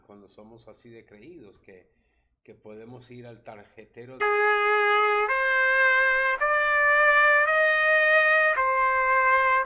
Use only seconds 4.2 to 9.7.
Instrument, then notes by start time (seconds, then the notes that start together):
trumpet
4.20 G#4
5.28 C5
6.40 D5
7.46 D#5
8.56 C5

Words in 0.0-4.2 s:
cuando somos así de creídos, que, que podemos ir al tarjetero